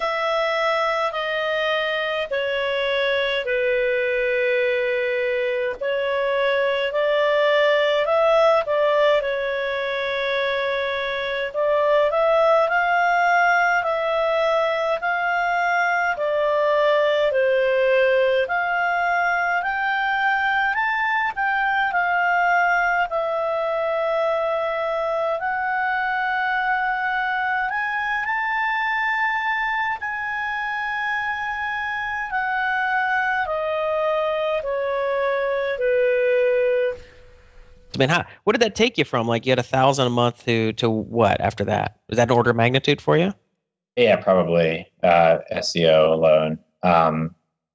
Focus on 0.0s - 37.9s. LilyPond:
\new Staff \with { instrumentName = "clarinet" } { \time 4/4 \tempo 4 = 52 e''4 dis''4 cis''4 b'4~ | b'4 cis''4 d''4 e''8 d''8 | cis''2 d''8 e''8 f''4 | e''4 f''4 d''4 c''4 |
f''4 g''4 a''8 g''8 f''4 | e''2 fis''2 | gis''8 a''4. gis''2 | fis''4 dis''4 cis''4 b'4 | }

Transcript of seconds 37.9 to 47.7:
I mean, how what did that take you from? Like you had a thousand a month to to what after that? Was that an order of magnitude for you? Yeah, probably uh, SEO alone. Um,